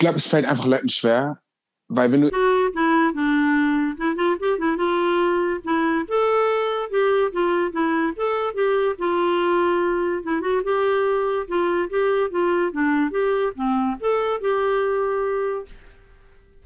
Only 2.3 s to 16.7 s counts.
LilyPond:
\new Staff \with { instrumentName = "clarinet" } { \time 4/4 \tempo 4 = 144 fis'4 e'4 d'2 | e'8 f'8 g'8 e'8 f'2 | e'4 a'2 g'4 | f'4 e'4 a'4 g'4 |
f'2. e'8 fis'8 | g'2 f'4 g'4 | f'4 d'4 g'4 c'4 | a'4 g'2. | }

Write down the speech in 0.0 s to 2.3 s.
glaube, es fällt einfach Leuten schwer, weil wenn du,